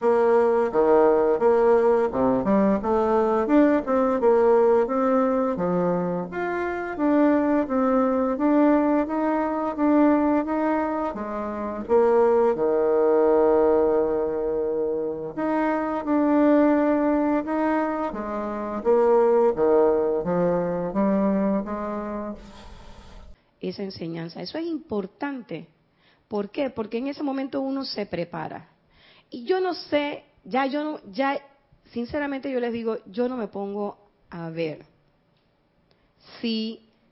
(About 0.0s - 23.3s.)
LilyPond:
\new Staff \with { instrumentName = "bassoon" } { \time 4/4 \tempo 4 = 86 ais4 dis4 ais4 c8 g8 | a4 d'8 c'8 ais4 c'4 | f4 f'4 d'4 c'4 | d'4 dis'4 d'4 dis'4 |
gis4 ais4 dis2~ | dis2 dis'4 d'4~ | d'4 dis'4 gis4 ais4 | dis4 f4 g4 gis4 | }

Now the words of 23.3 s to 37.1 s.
esa enseñanza. Eso es importante, ¿Por qué? Porque en ese momento uno se prepara. Y yo no sé, ya yo no, ya, sinceramente yo les digo, yo no me pongo a ver si